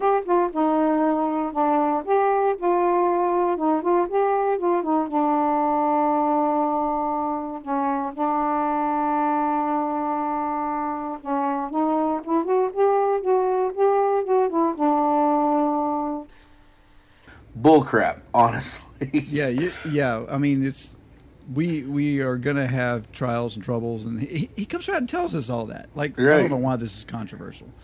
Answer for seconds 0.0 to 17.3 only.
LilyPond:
\new Staff \with { instrumentName = "saxophone" } { \time 4/4 \tempo 4 = 118 g'8 f'8 dis'2 d'4 | g'4 f'2 dis'8 f'8 | g'4 f'8 dis'8 d'2~ | d'2. cis'4 |
d'1~ | d'2 cis'4 dis'4 | e'8 fis'8 g'4 fis'4 g'4 | fis'8 e'8 d'2. | }